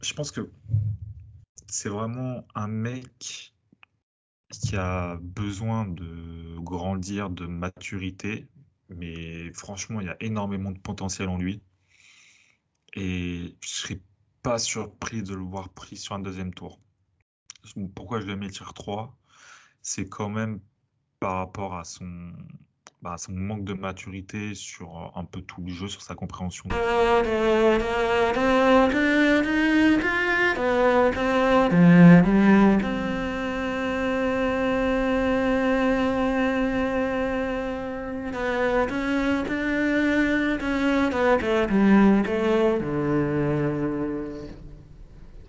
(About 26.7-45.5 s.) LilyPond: \new Staff \with { instrumentName = "cello" } { \time 4/4 \tempo 4 = 108 ais4 a4 ais4 c'4 | d'4 dis'4 f'4 b4 | c'4 f4 g4 c'4~ | c'1~ |
c'1~ | c'4 b4 cis'4 d'4~ | d'4 cis'4 b8 a8 g4 | a4 d2. | }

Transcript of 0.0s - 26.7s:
je pense que c'est vraiment un mec qui a besoin de grandir, de maturité, mais franchement, il y a énormément de potentiel en lui. Et je serais pas surpris de le voir pris sur un deuxième tour. Pourquoi je le mets tier 3 C'est quand même par rapport à son, bah, manque de maturité sur un peu tout le jeu, sur sa compréhension